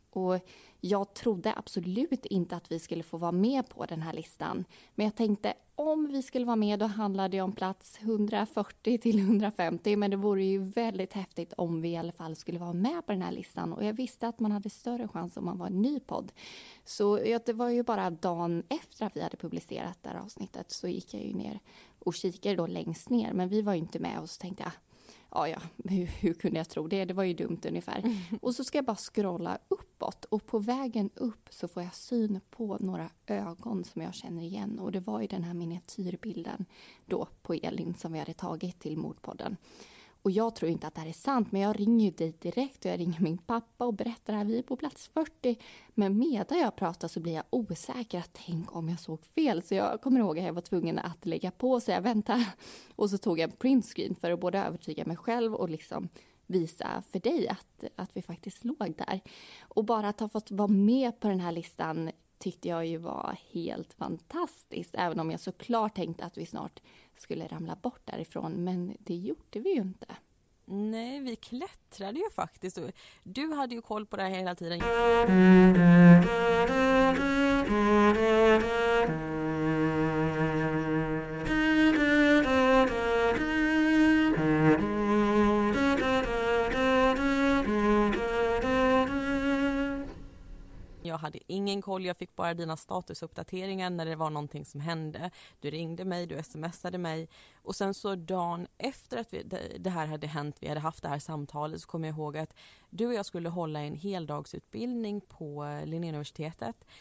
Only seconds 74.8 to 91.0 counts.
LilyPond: \new Staff \with { instrumentName = "cello" } { \time 4/4 \tempo 4 = 126 ais4 fis4 f4 ais4 | c'4 cis'4 gis4 a4 | ais4 dis2.~ | dis2 dis'4 d'4 |
c'4 ais4 dis'2 | dis4 gis2 cis'8 c'8 | ais4 c'4 cis'4 gis4 | ais4 c'4 cis'2 | }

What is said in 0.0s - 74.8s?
Och jag trodde absolut inte att vi skulle få vara med på den här listan. Men jag tänkte om vi skulle vara med då handlade det om plats 140 till 150. Men det vore ju väldigt häftigt om vi i alla fall skulle vara med på den här listan. Och jag visste att man hade större chans om man var en ny podd. Så det var ju bara dagen efter att vi hade publicerat det här avsnittet så gick jag ju ner och kikade då längst ner. Men vi var ju inte med och så tänkte jag ja, ja, hur, hur, kunde jag tro det? Det var ju dumt ungefär. Mm. Och så ska jag bara scrolla uppåt och på vägen upp så får jag syn på några ögon som jag känner igen. Och det var ju den här miniatyrbilden då på Elin som vi hade tagit till mordpodden. Och jag tror inte att det här är sant, men jag ringer ju dig direkt och jag ringer min pappa och berättar att vi är på plats 40. Men medan jag pratar så blir jag osäker. Tänk om jag såg fel. Så jag kommer ihåg att jag var tvungen att lägga på så jag vänta. Och så tog jag en printscreen för att både övertyga mig själv och liksom visa för dig att, att vi faktiskt låg där. Och bara att ha fått vara med på den här listan tyckte jag ju var helt fantastiskt. Även om jag såklart tänkte att vi snart skulle ramla bort därifrån. Men det gjorde vi ju inte. Nej, vi klättrade ju faktiskt. Du hade ju koll på det här hela tiden.